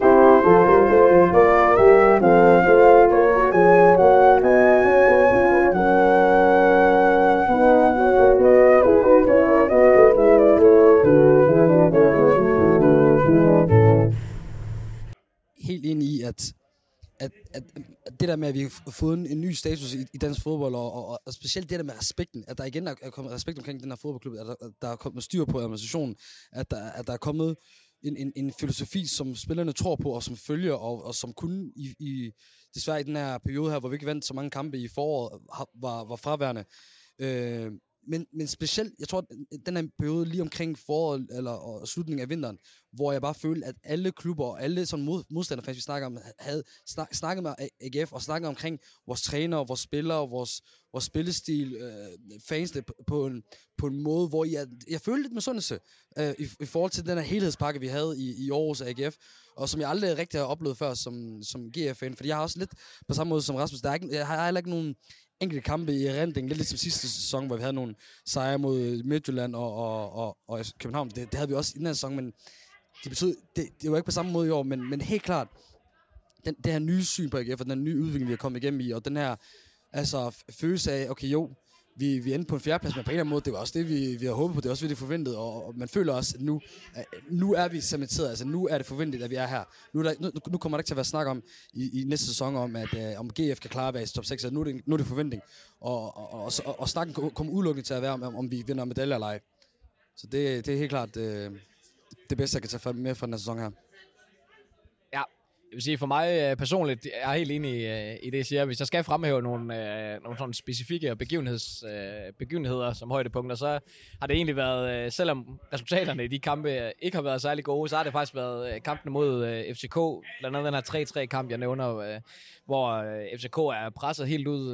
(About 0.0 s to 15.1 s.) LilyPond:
<<
  \new Staff \with { instrumentName = "flute" } { \time 4/4 \tempo 4 = 136 c''2. d''4 | e''4 f''2 cis''4 | gis''4 fis''4 gis''2~ | gis''4 fis''2.~ |
fis''2. dis''4 | b'4 cis''4 dis''4 e''8 d''8 | cis''4 b'2 cis''4~ | cis''4 b'2 a'4 | }
  \new Staff \with { instrumentName = "horn" } { \time 4/4 g'4 a'8 ais'8 c''4 ais'4~ | ais'4 a'4 c''4 ais'4 | cis''2 dis''4 cis''4~ | cis''8 b'16 cis''16 ais'2.~ |
ais'4 b'4 cis''4 b'4~ | b'4. ais'8 b'2 | a'2 gis'8 fis'8 e'4 | fis'2 e'8 d'8 cis'4 | }
  \new Staff \with { instrumentName = "horn" } { \time 4/4 e'4 f'2. | g'4 c'4 f'4. fis'8 | gis'4 fis'2. | f'4 cis'2.~ |
cis'4 dis'4 fis'2 | gis'8 fis'8 e'4 fis'4 e'4~ | e'4 fis'4 e'8 d'8 cis'8 b8 | a2 gis4 e4 | }
  \new Staff \with { instrumentName = "tuba" } { \time 4/4 c'4 f8 g8 a8 f8 ais4 | g4 f4 a4 ais4 | f4 ais4 b4 cis'8 b8 | cis'4 fis2.~ |
fis4 b4. ais8 b4 | e'8 dis'8 cis'4 b8 a8 gis4 | a4 d4 e4 a8 gis8 | fis8 e8 d4 e4 a,4 | }
>>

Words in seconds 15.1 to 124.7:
helt enig i, at, at, at, at det der med, at vi har fået en, en ny status i, i dansk fodbold, og, og, og specielt det der med respekten, at der igen er, er kommet respekt omkring den her fodboldklub, at der, at der er kommet styr på administrationen, at der, at der er kommet en, en, en filosofi, som spillerne tror på, og som følger, og, og som kun i, i, desværre i den her periode her, hvor vi ikke vandt så mange kampe i foråret, var, var fraværende. Øh, men, men specielt, jeg tror, den her periode lige omkring foråret, eller og slutningen af vinteren, hvor jeg bare følte, at alle klubber og alle sådan mod, modstanderfans, vi snakker om, havde snak, snakket med AGF og snakket omkring vores trænere, vores spillere, vores, vores spillestil, øh, fansene på en, på en måde, hvor jeg, jeg følte lidt med sundelse øh, i, i forhold til den her helhedspakke, vi havde i, i Aarhus AGF, og som jeg aldrig rigtig har oplevet før som, som GF-fan, fordi jeg har også lidt på samme måde som Rasmus, der er ikke, jeg har heller ikke nogen enkelte kampe i erindring, lidt ligesom sidste sæson, hvor vi havde nogle sejre mod Midtjylland og, og, og, og København. Det, det havde vi også i den her sæson, men det betød, det, det var ikke på samme måde i år, men, men helt klart, den, det her nye syn på AGF, og den nye udvikling, vi har kommet igennem i, og den her altså, følelse af, okay jo, vi, vi endte på en fjerdeplads, men på en eller anden måde, det var også det, vi, vi havde håbet på, det var også det, vi forventede, og, og man føler også, at nu, at nu er vi cementeret, altså nu er det forventet, at vi er her. Nu, er der, nu, nu kommer der ikke til at være snak om i, i næste sæson, om at uh, om GF kan klare at være i top 6, altså nu er det, nu er det forventning, og, og, og, og, og snakken kommer udelukkende til at være om, om vi vinder medaljer eller ej. Så det, det er helt klart, uh, det bedste, jeg kan tage med fra den her sæson her. Jeg vil sige, for mig øh, personligt, jeg er helt enig i, i det, jeg siger. Hvis jeg skal fremhæve nogle, øh, nogle sådan specifikke begivenheds, øh, begivenheder som højdepunkter, så har det egentlig været, øh, selvom resultaterne i de kampe øh, ikke har været særlig gode, så har det faktisk været kampen kampene mod øh, FCK, blandt andet den her 3-3-kamp, jeg nævner, øh, hvor øh, FCK er presset helt ud.